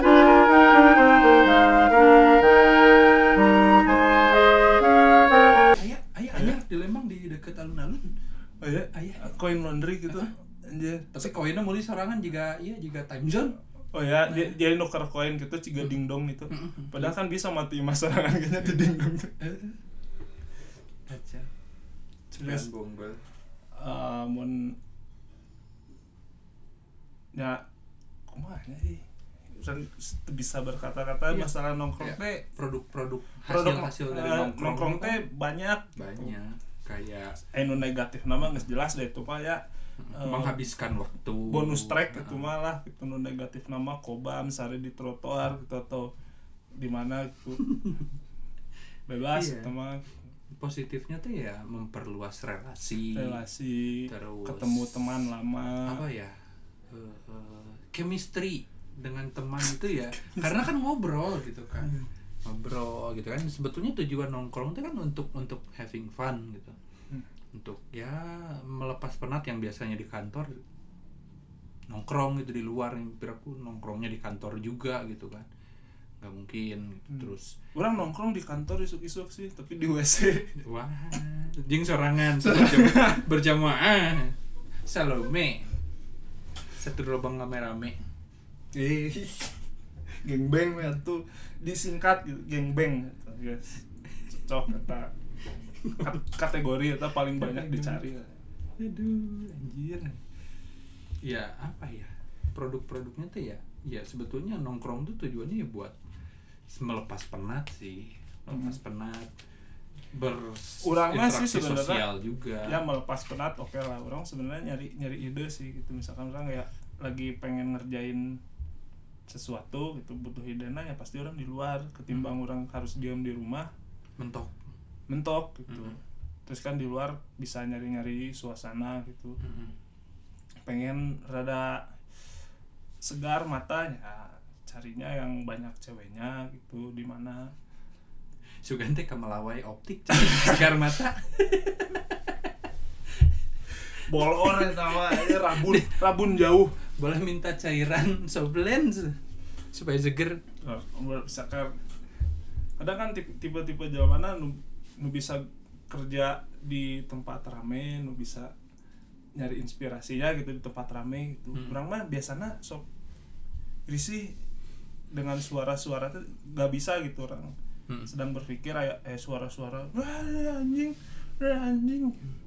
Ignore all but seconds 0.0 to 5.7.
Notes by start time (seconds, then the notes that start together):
0.00 D4 F4 B4 G#5
0.25 A#4
0.47 D#4 G5
0.72 D4
0.96 C4 C5
1.22 A#3
1.44 G#3 F5
1.90 A#3 D4 A#4
2.41 D#3 D#4 G5
3.35 G3 A#5
3.86 G#3 C5 G#5
4.31 G#4 D#5
4.79 C#4 C#5 F5
5.29 C4 A#4 G5
5.54 A#3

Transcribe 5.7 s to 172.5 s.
Ayah ayah ayah di Lembang di deket alun-alun. Oh ya Aya. koin laundry gitu? Anjir. Tapi koinnya mulai sorangan juga iya juga time zone Oh ya, dia, dia nuker koin gitu ciga dingdong gitu. Padahal kan bisa mati masalah kayaknya di dingdong. Aja. Terus bonggol. eh, mun ya kumaha sih? Usan bisa berkata-kata Iya. masalah nongkrong Ya, teh produk-produk produk hasil-hasil dari eh, nongkrong, nongkrong itu teh kan banyak banyak kayak eh nu negatif nama nggak jelas deh itu pak ya Eh, menghabiskan waktu. bonus track Nah, itu malah gitu nu negatif nama kobam sare di trotoar gitu atau di mana gitu. Bebas Iya. itu mah. Positifnya tuh ya memperluas relasi relasi Terus- ketemu teman lama. apa ya eh, eh, chemistry dengan teman itu ya. Karena kan ngobrol gitu kan. Hmm. ngobrol gitu kan. Sebetulnya tujuan nongkrong itu kan untuk untuk having fun gitu. Untuk ya melepas penat yang biasanya di kantor nongkrong gitu di luar yang aku nongkrongnya di kantor juga gitu kan. Nggak mungkin gitu. Hmm. terus orang nongkrong di kantor isuk-isuk sih tapi di WC wah jing sorangan berjamaah, berjamaah. Salome. Satu lubang rame-rame. Eh geng beng ya tuh disingkat gitu geng beng gitu, guys cocok kata. kat- kategori itu paling banyak dicari. Aduh anjir. Ya apa ya? Produk-produknya tuh ya ya sebetulnya nongkrong tuh tujuannya ya buat melepas penat sih. Melepas penat mah sih berinteraksi sebenarnya sosial juga. ya melepas penat oke lah. Orang sebenarnya nyari nyari ide sih gitu. Misalkan orang ya lagi pengen ngerjain sesuatu gitu butuh idenya ya pasti orang di luar. Ketimbang orang harus diam di rumah. Mentok mentok gitu. Mhm. terus kan di luar bisa nyari nyari suasana gitu. Mm-mm. pengen rada segar matanya carinya yang banyak ceweknya gitu di mana. Sugante kemelawai optik segar mata. Bolor ya tawa ini rabun rabun jauh. Boleh minta cairan soblens supaya seger. Misalkan kadang kan tipe- tipe-tipe jawabannya nu, bisa kerja di tempat rame nu bisa nyari inspirasinya gitu di tempat rame gitu Hmm. orang mah biasanya sok risih dengan suara-suara tuh gak bisa gitu orang Hmm. sedang berpikir aya eh suara-suara wah anjing wah, anjing